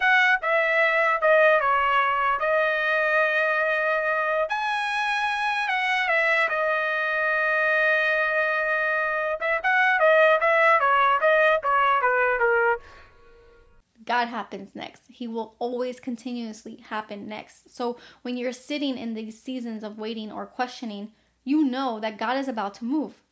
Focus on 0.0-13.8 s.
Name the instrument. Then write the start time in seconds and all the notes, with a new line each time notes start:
trumpet
0.00 F#5
0.41 E5
1.21 D#5
1.60 C#5
2.39 D#5
4.49 G#5
5.68 F#5
6.08 E5
6.48 D#5
9.40 E5
9.63 F#5
9.99 D#5
10.40 E5
10.79 C#5
11.21 D#5
11.63 C#5
12.01 B4
12.39 A#4